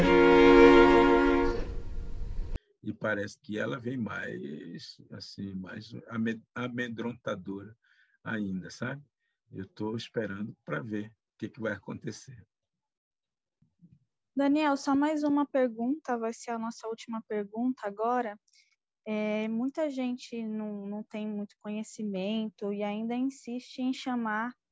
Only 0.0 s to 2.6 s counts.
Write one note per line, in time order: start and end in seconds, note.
0.00 1.54 A#3
0.00 1.50 C#4
0.00 1.56 F4
0.00 1.52 A#4